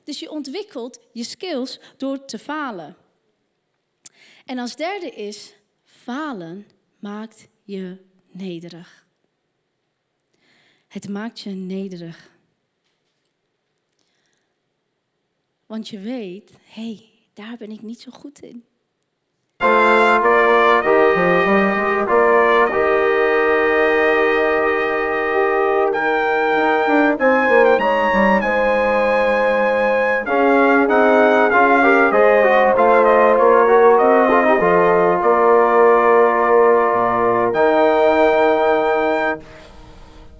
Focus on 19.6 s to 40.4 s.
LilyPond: <<
  \new Staff \with { instrumentName = "trumpet" } { \time 4/4 \tempo 4 = 97 f''4 d''4 dis''2 | d''4 dis''2.~ | dis''2~ dis''16 g''4.~ g''16~ | g''16 gis''8. g''16 ais''4 gis''4.~ gis''16~ |
gis''4~ gis''16 f''4 fis''4 f''8.~ | f''16 dis''4 f''8 dis''8 cis''4 dis''8.~ | dis''4~ dis''16 d''2~ d''8.~ | d''4 g''2. | }
  \new Staff \with { instrumentName = "horn" } { \time 4/4 c''4 ais'2.~ | ais'1~ | ais'4~ ais'16 g'4 ais'4.~ ais'16~ | ais'16 c''4 cis''4 c''4.~ c''16~ |
c''4~ c''16 gis'2~ gis'8 ais'16~ | ais'16 c''2~ c''8 ais'4 a'16 | g'16 a'4 ais'2~ ais'8.~ | ais'1 | }
  \new Staff \with { instrumentName = "trombone" } { \time 4/4 f'2 g'2 | f'4 g'2.~ | g'2~ g'16 dis'4.~ dis'16~ | dis'1~ |
dis'4~ dis'16 cis'4 dis'4 f'8 g'16~ | g'16 gis'8 fis'8 f'4. fis'4 f'16 | dis'16 f'2.~ f'8.~ | f'4 dis'2. | }
  \new Staff \with { instrumentName = "bassoon" } { \time 4/4 a4 ais4 dis8 f8 g8 gis8 | ais4 dis2.~ | dis2.~ dis16 dis'8 d'16~ | d'16 c'8 ais8 gis8 g8 gis4.~ gis16~ |
gis4~ gis16 cis'4 c'4 cis'8.~ | cis'16 gis4 a4 ais4 c'8.~ | c'16 f4 ais2~ ais8. | ais,4 dis2. | }
>>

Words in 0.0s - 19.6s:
Dus je ontwikkelt je skills door te falen. En als derde is, falen maakt je nederig. Het maakt je nederig. Want je weet, hé, hey, daar ben ik niet zo goed in.